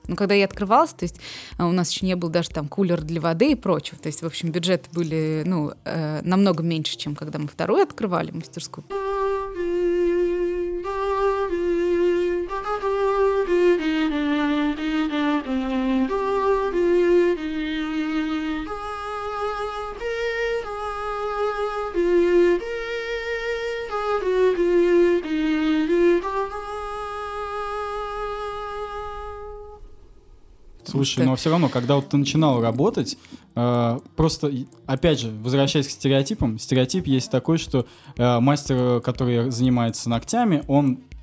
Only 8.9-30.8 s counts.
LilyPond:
\new Staff \with { instrumentName = "viola" } { \time 4/4 \tempo 4 = 92 g'4 f'2 g'4 | f'4. g'16 gis'16 g'4 f'8 dis'8 | d'4 dis'8 d'8 c'4 g'4 | f'4 dis'2 gis'4~ |
gis'4 ais'4 gis'2 | f'4 ais'2 gis'8 fis'8 | f'4 dis'4 f'8 g'8 gis'4~ | gis'1 | }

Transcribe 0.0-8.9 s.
Но когда я открывалась, то есть э, у нас еще не был даже там кулер для воды и прочего. То есть, в общем, бюджеты были, ну, э, намного меньше, чем когда мы вторую открывали мастерскую.